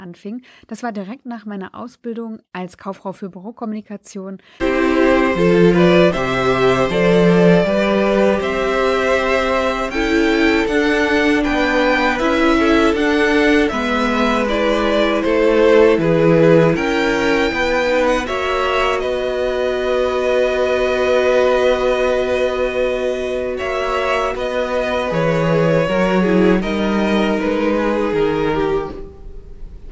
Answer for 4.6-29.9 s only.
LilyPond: <<
  \new Staff \with { instrumentName = "violin" } { \time 4/4 \tempo 4 = 79 c''4. d''8 e''4 d''4~ | d''4 e''2 g''4 | fis''4 g''4 e''4 fis''4 | e''4 d''4 c''4 b'4 |
g''4.~ g''16 fis''16 e''4 dis''4~ | dis''1~ | dis''4 e''4 dis''4 cis''4~ | cis''4 dis''4 b'4 ais'4 | }
  \new Staff \with { instrumentName = "violin" } { \time 4/4 g'4 a'8 b'8 c''2 | b'4 c''2 a'4~ | a'4 b'4. a'4. | b'2 a'4 gis'4 |
ais'4 b'4 cis''4 b'4~ | b'1~ | b'4 cis''4 b'2 | ais'8 gis'8 ais'4. gis'4 g'8 | }
  \new Staff \with { instrumentName = "viola" } { \time 4/4 e'4 f'4 g'4 a'4 | g'2. e'4 | d'2 e'4 d'4 | b4 e'2.~ |
e'4. dis'8 fis'2~ | fis'1~ | fis'2. gis'4 | fis'8 e'8 dis'2. | }
  \new Staff \with { instrumentName = "cello" } { \time 4/4 c'4 f4 c4 f4 | g4 c'2 cis'4 | d'4 b4 cis'4 d'4 | gis2 a4 e4 |
cis'4 b4 ais4 b4~ | b1~ | b4 ais4 b4 e4 | fis4 g4 gis4 dis4 | }
>>